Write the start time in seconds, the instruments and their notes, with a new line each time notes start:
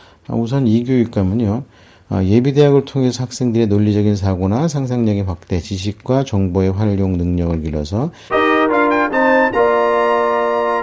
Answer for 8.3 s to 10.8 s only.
8.30 tuba D#4, trombone G4, horn A#4, trumpet D#5
8.69 tuba D4, trombone F4, trumpet F5
8.90 trumpet G5
9.09 tuba C4, trombone D#4, horn C5, trumpet A5
9.52 tuba A#3, trombone F4, horn D5, trumpet A#5